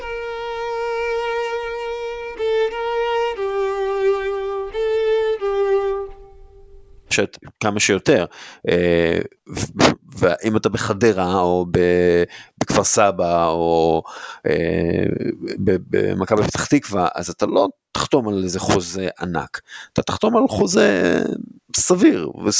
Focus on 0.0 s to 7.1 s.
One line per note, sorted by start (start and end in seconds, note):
0.00 2.36 A#4
2.37 2.71 A4
2.71 3.36 A#4
3.36 4.70 G4
4.73 5.39 A4
5.39 6.06 G4